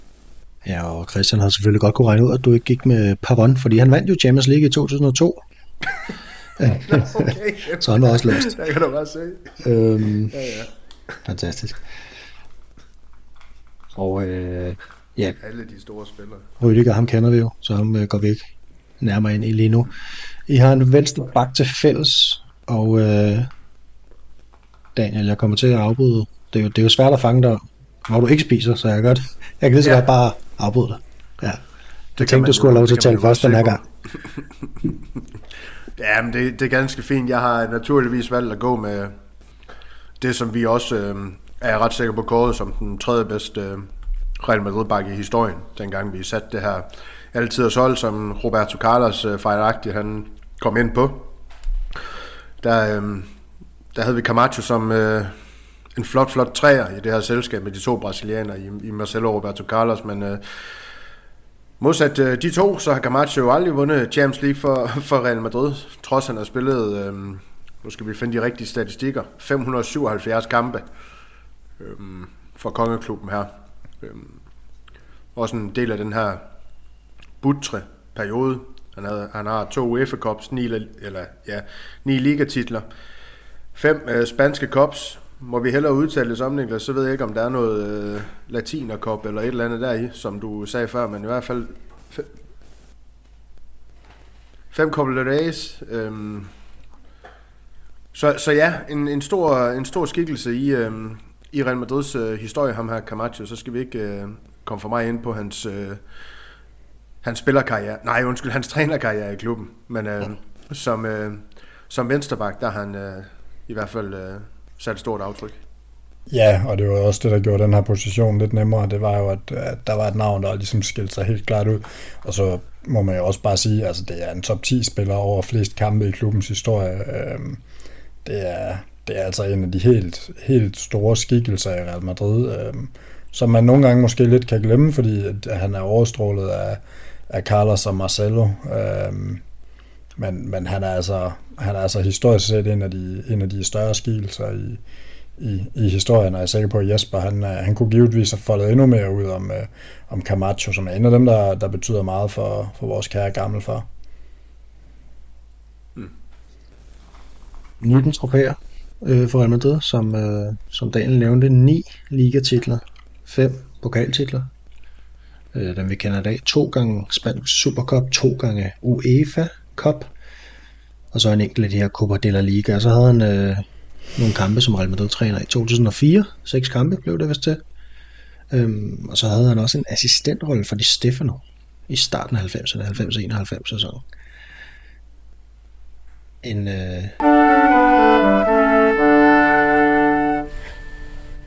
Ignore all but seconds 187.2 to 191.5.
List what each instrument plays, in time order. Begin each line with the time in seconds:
187.20 clarinet D4, bassoon D4, oboe A4, flute F#5
187.47 bassoon C#4
187.69 bassoon B3, oboe B4
187.96 bassoon A3
188.17 bassoon G3, flute E5
188.44 bassoon A3, clarinet C#4, oboe A4
188.95 bassoon D3, clarinet D4, flute F#5